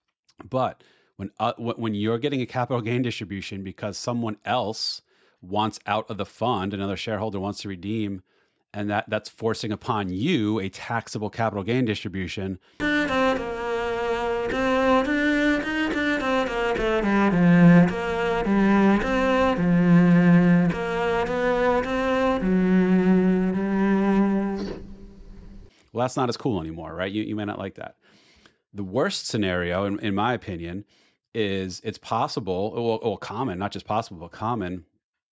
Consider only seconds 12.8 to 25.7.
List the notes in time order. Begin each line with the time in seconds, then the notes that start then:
12.80 D4
13.08 C4
13.36 A#3
14.51 C4
15.05 D4
15.63 D#4
15.93 D4
16.20 C4
16.47 A#3
16.77 A3
17.03 G3
17.32 F3
17.88 A#3
18.44 G3
19.02 C4
19.57 F3
20.72 A#3
21.27 B3
21.84 C4
22.41 F#3
23.53 G3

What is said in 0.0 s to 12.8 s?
But when, uh, when you're getting a capital gain distribution because someone else wants out of the fund, another shareholder wants to redeem, and that, that's forcing upon you a taxable capital gain distribution,